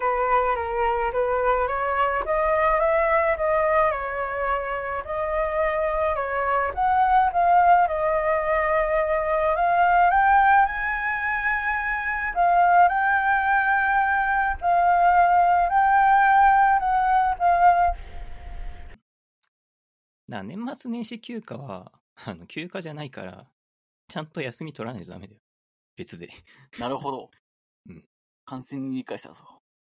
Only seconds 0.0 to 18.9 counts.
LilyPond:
\new Staff \with { instrumentName = "flute" } { \time 4/4 \tempo 4 = 107 b'4 ais'4 b'4 cis''4 | dis''4 e''4 dis''4 cis''4~ | cis''4 dis''2 cis''4 | fis''4 f''4 dis''2~ |
dis''4 f''4 g''4 gis''4~ | gis''2 f''4 g''4~ | g''2 f''2 | g''2 fis''4 f''4 | }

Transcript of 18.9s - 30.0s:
だから年末年始休暇は、あの、休暇じゃないから、ちゃんと休み取らないとダメだよ。別で。なるほど。うん。完全に理解したぞ。